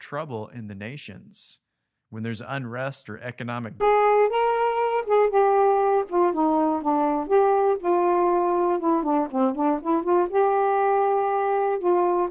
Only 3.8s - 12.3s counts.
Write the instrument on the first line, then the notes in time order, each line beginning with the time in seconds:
saxophone
3.80 G#4
4.29 A#4
5.06 G#4
5.29 G4
6.08 F4
6.33 D#4
6.81 D4
7.27 G4
7.79 F4
8.79 E4
9.02 D4
9.30 C4
9.55 D4
9.81 E4
10.03 F4
10.29 G4
11.78 F4